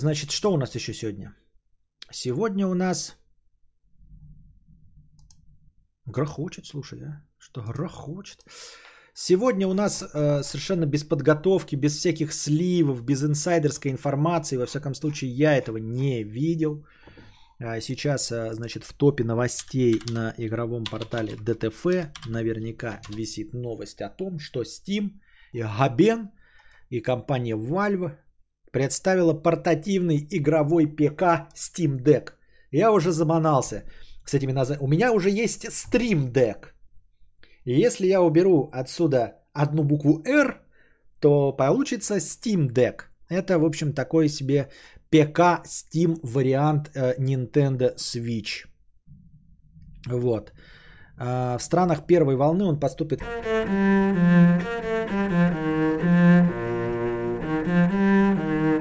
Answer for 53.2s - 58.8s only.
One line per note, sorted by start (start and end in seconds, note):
53.22 53.43 A#3
53.43 53.67 A3
53.67 54.14 G3
54.14 54.60 F3
54.61 54.83 A#3
54.83 55.06 A3
55.10 55.30 G3
55.30 55.51 F3
55.51 55.98 D#3
56.02 56.47 F3
56.47 57.41 A#2
57.41 57.65 D#3
57.65 57.89 F3
57.89 58.36 G3
58.36 58.81 D#3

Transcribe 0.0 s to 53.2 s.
значит, что у нас еще сегодня? Сегодня у нас... Грохочет, слушай, а? Что грохочет? Сегодня у нас э, совершенно без подготовки, без всяких сливов, без инсайдерской информации. Во всяком случае, я этого не видел. А сейчас, э, значит, в топе новостей на игровом портале DTF наверняка висит новость о том, что Steam и Габен и компания Valve представила портативный игровой ПК Steam Deck. Я уже заманался с этими названиями. У меня уже есть Stream Deck. И если я уберу отсюда одну букву R, то получится Steam Deck. Это, в общем, такой себе ПК Steam вариант э, Nintendo Switch. Вот. А, в странах первой волны он поступит